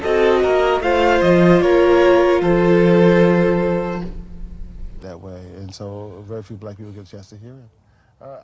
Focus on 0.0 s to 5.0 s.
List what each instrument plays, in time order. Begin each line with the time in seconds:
0.00 cello C4, viola F#4, violin A4 D#5
0.42 cello A#3, violin A#4
0.81 cello A3, viola F4, violin C5 F5
1.21 cello F3, violin D#5
1.61 cello A#3, violin A#4 C#5
2.41 cello F3, violin A4 C5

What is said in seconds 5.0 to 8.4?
that way, and so very few black people get a chance to hear him. Uh,